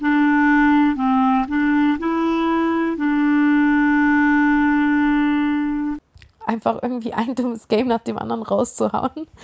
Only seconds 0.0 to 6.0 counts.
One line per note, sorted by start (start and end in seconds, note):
0.00 0.95 D4
0.95 1.45 C4
1.48 1.98 D4
1.99 2.97 E4
2.97 5.97 D4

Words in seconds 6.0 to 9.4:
einfach irgendwie ein dummes Game nach dem anderen rauszuhauen.